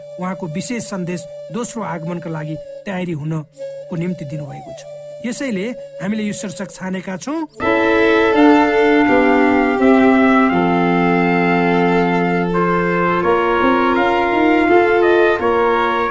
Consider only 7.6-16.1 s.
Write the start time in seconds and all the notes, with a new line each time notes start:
7.60 C#4 E4 A4 E5
8.32 D4 F5
9.07 B3 G4
9.77 C4 E5
10.49 F3 A4 F5
12.51 F4 C5
13.22 A#3 A#4 C#5
13.61 C4
13.95 C#4 F5
14.31 D#4
14.68 F4 A4
15.02 D#5
15.39 A#3 A#4 C#5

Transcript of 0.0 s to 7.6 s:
उहाँको विशेष सन्देश दोस्रो आगमनका लागि तयारी हुनको निम्ति दिनुभएको छ। यसैले हामीले यो शीर्षक छानेका छौँ